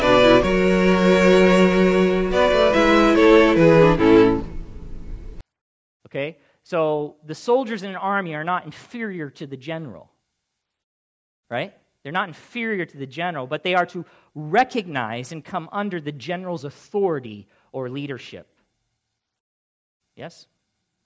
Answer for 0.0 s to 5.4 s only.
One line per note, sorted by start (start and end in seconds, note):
0.00 0.42 B2
0.00 0.22 D4
0.00 0.41 B4
0.00 0.42 D5
0.22 0.41 E4
0.41 2.30 F#3
0.41 2.71 F#4
0.41 2.30 A#4
0.41 2.31 C#5
2.30 2.51 B3
2.30 3.15 B4
2.30 2.73 D5
2.52 2.73 A3
2.72 3.15 G#3
2.72 3.77 E4
2.72 3.15 E5
3.15 3.56 A3
3.15 3.56 A4
3.15 3.55 C#5
3.55 3.97 E3
3.55 3.98 G#4
3.55 3.97 B4
3.81 3.98 D4
3.97 4.39 A2
3.97 4.40 C#4
3.97 4.40 E4
3.97 4.41 A4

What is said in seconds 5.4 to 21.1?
Okay? So the soldiers in an army are not inferior to the general. Right? They're not inferior to the general, but they are to recognize and come under the general's authority or leadership. Yes?